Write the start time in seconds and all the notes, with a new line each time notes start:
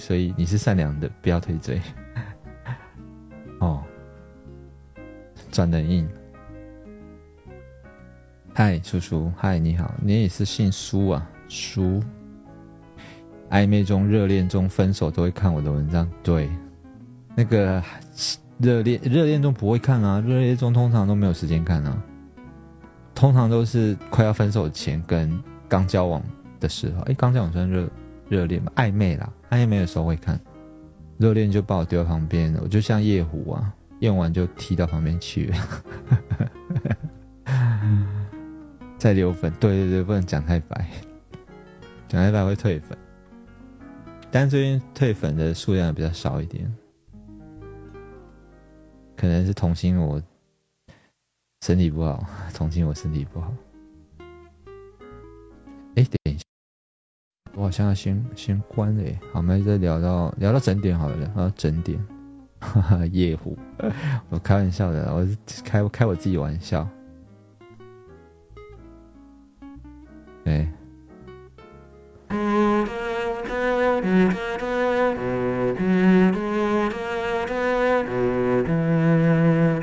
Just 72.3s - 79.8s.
72.30 G#3
72.86 A#3
73.49 B3
74.02 F#3
74.31 A#3
74.59 B3
75.16 B2
75.78 F#3
76.33 G#3
76.91 A#3
77.48 B3
78.07 B2
78.66 E3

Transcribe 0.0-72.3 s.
所以你是善良的，不要退追。哦，转的硬。嗨，叔叔，嗨，你好，你也是姓苏啊？苏。暧昧中、热恋中、分手都会看我的文章，对，那个热恋热恋中不会看啊，热恋中通常都没有时间看啊，通常都是快要分手前跟刚交往的时候，哎，刚交往算热热恋嘛，暧昧啦，暧昧的时候会看，热恋就把我丢在旁边，我就像夜壶啊，用完就踢到旁边去。了，再留粉，对对对，不能讲太白，讲太白会退粉，但最近退粉的数量比较少一点。可能是同心我身体不好， 同情我身体不好。哎，等一下，我好像要先先关了。好，我们再聊到聊到整点好了，啊，整点，哈哈，夜壶，我开玩笑的，我是开开我自己玩笑。对。